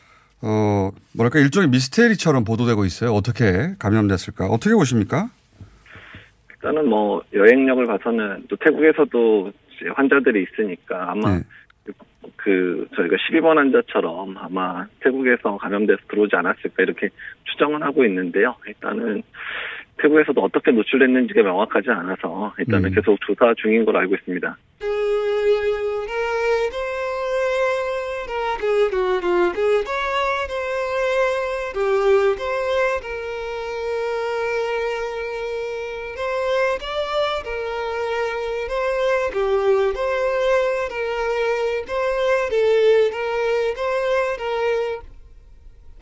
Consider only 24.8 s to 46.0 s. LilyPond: \new Staff \with { instrumentName = "violin" } { \time 4/4 \tempo 4 = 95 gis'2 ais'4 c''4~ | c''4. ais'8 gis'8 fis'8 f'8 gis'8 | cis''4 c''2 g'4 | c''4 ais'2.~ |
ais'2 c''4 d''4 | ais'2 c''4 g'4 | c''4. ais'4. c''4 | a'4 ais'4 c''4 ais'4 | }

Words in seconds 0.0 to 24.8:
어, 뭐랄까 일종의 미스테리처럼 보도되고 있어요. 어떻게 감염됐을까? 어떻게 보십니까? 일단은 뭐 여행력을 봐서는 또 태국에서도 환자들이 있으니까 아마 네. 그 저희가 12번 환자처럼 아마 태국에서 감염돼서 들어오지 않았을까 이렇게 추정은 하고 있는데요. 일단은 태국에서도 어떻게 노출됐는지가 명확하지 않아서 일단은 음. 계속 조사 중인 걸로 알고 있습니다.